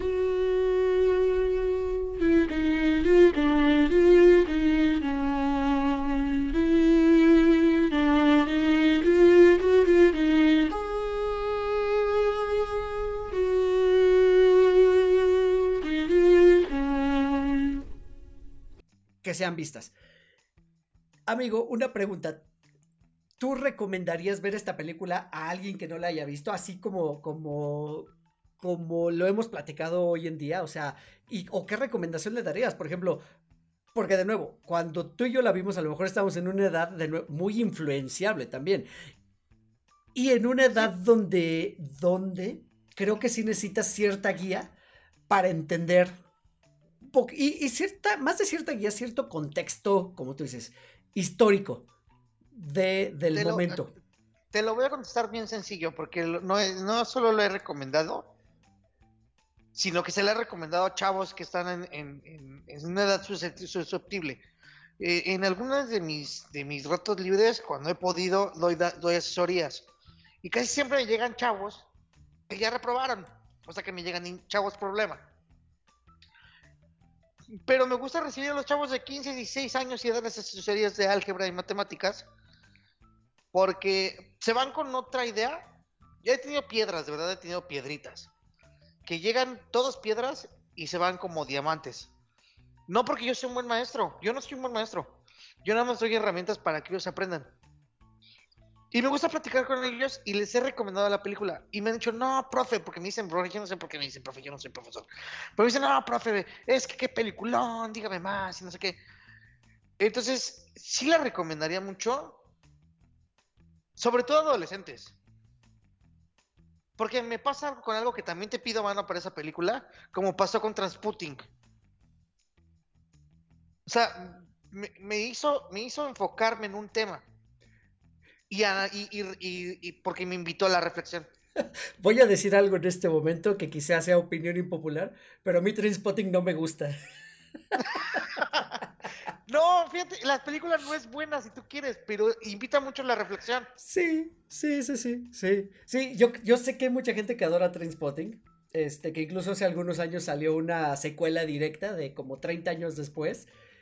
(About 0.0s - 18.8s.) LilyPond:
\new Staff \with { instrumentName = "viola" } { \time 4/4 \tempo 4 = 108 fis'1 | e'8 dis'4 f'8 d'4 f'4 | dis'4 cis'2~ cis'8. e'16~ | e'2~ e'16 d'4 dis'8.~ |
dis'16 f'4 fis'8 f'8 dis'4 gis'8.~ | gis'1 | fis'1~ | fis'8 dis'8 f'4 cis'2 | }